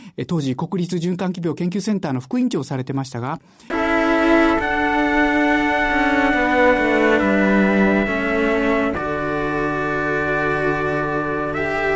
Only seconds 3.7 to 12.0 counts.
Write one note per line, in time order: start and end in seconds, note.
3.70 4.57 C#4
3.70 4.57 E4
3.70 6.33 A4
3.70 4.60 E5
4.58 8.06 D4
4.58 5.89 D4
4.58 7.19 F#5
5.90 6.33 C#4
6.33 6.77 B3
6.33 8.08 B4
6.77 7.21 A3
7.19 8.06 G3
7.19 8.93 E5
8.06 8.93 A3
8.06 8.94 C#4
8.06 11.96 A4
8.94 11.96 D3
8.94 11.57 F#4
8.94 11.53 D5
11.53 11.96 G4
11.53 11.96 E5